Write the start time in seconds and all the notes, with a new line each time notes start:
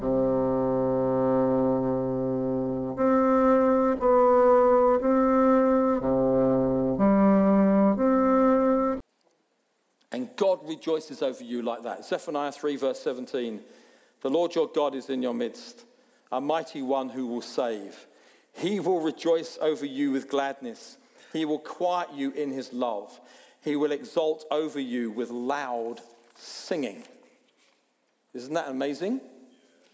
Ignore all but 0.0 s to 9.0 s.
0.00 C3
2.96 C4
3.99 B3
5.00 C4
6.00 C3
6.98 G3
7.95 C4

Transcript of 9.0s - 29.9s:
And God rejoices over you like that. Zephaniah 3, verse 17. The Lord your God is in your midst, a mighty one who will save. He will rejoice over you with gladness. He will quiet you in his love. He will exult over you with loud singing. Isn't that amazing?